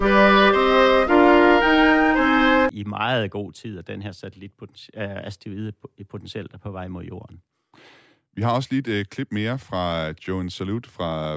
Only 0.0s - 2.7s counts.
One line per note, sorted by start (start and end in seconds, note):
0.00 0.52 G3
0.00 1.07 G4
0.00 0.52 B4
0.00 0.53 D5
0.52 1.07 C4
0.52 1.06 C5
0.52 1.07 D#5
1.07 1.61 D4
1.07 1.60 F4
1.07 2.14 A#4
1.07 1.61 F5
1.60 2.68 D#4
1.60 2.17 D#4
1.60 2.15 G5
2.14 2.69 C4
2.14 2.68 C5
2.14 2.69 G#5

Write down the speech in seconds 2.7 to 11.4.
i meget god tid, at den her satellit uh, asteroide potentielt er på vej mod jorden. Vi har også lige et øh, klip mere fra Joan Salute fra,